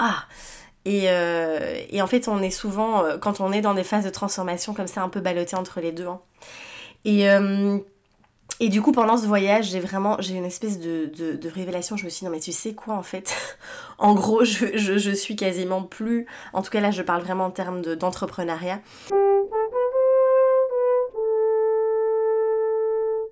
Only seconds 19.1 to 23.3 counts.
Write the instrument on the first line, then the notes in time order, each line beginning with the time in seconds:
horn
19.10 G4
19.51 A4
19.72 B4
19.91 C5
20.69 B4
21.14 A4